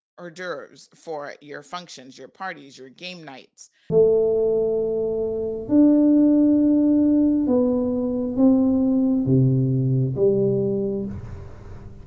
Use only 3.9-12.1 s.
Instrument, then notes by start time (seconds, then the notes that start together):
tuba
3.90 A3
5.68 D4
7.47 B3
8.37 C4
9.26 C3
10.16 G3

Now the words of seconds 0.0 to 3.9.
hors d'oeuvres for your functions your parties your game nights